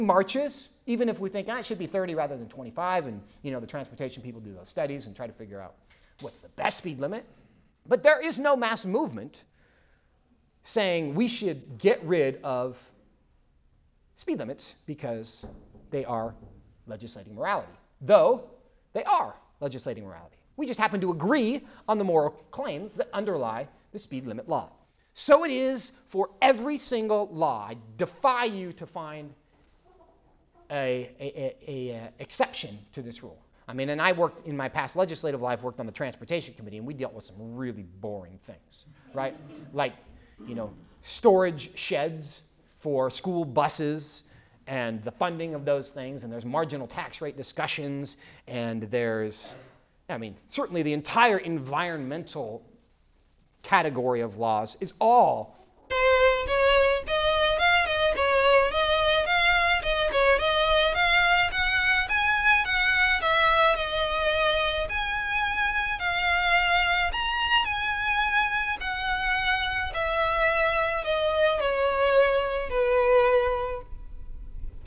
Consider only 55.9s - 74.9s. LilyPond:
\new Staff \with { instrumentName = "violin" } { \time 4/4 \tempo 4 = 107 c''4 cis''4 dis''4 f''8 dis''8 | cis''4 dis''4 f''4 dis''8 cis''8 | dis''4 f''4 fis''4 gis''4 | fis''4 e''4 dis''2 |
gis''2 f''2 | ais''4 gis''2 fis''4~ | fis''4 e''2 dis''4 | cis''2 b'2 | }